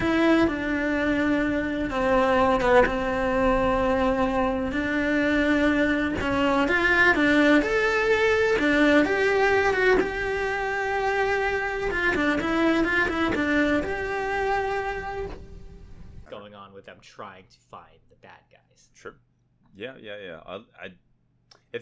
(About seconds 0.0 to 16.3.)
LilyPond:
\new Staff \with { instrumentName = "cello" } { \time 4/4 \tempo 4 = 126 e'4 d'2. | c'4. b8 c'2~ | c'2 d'2~ | d'4 cis'4 f'4 d'4 |
a'2 d'4 g'4~ | g'8 fis'8 g'2.~ | g'4 f'8 d'8 e'4 f'8 e'8 | d'4 g'2. | }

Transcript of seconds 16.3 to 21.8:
going on with them trying to find the bad guys. Sure. Yeah, yeah, yeah. I, I if